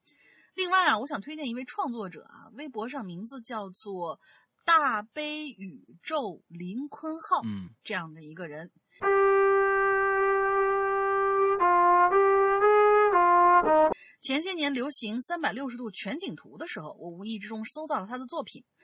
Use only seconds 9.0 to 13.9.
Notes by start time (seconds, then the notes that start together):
9.02 G4
11.59 F4
12.11 G4
12.61 G#4
13.12 F4
13.65 D#4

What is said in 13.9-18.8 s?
前些年流行三百六十度全景图的时候，我无意之中搜到了他的作品。